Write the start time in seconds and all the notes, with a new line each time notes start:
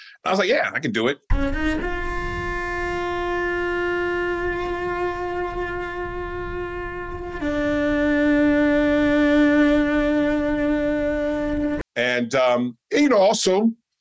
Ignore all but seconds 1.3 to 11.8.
1.31 C#4
1.53 D#4
1.81 F4
7.40 D4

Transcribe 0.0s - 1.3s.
I was like, yeah, I can do it.